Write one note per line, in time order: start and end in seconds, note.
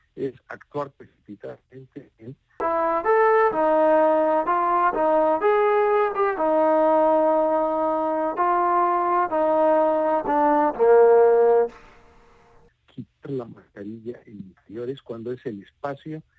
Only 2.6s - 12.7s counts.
2.60 3.04 E4
3.04 3.51 A4
3.52 4.46 D#4
4.46 4.93 F4
4.94 5.41 D#4
5.41 6.12 G#4
6.14 6.37 G4
6.37 8.36 D#4
8.36 9.30 F4
9.30 10.24 D#4
10.26 10.73 D4
10.74 11.68 A#3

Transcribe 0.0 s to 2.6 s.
es actuar precipitadamente en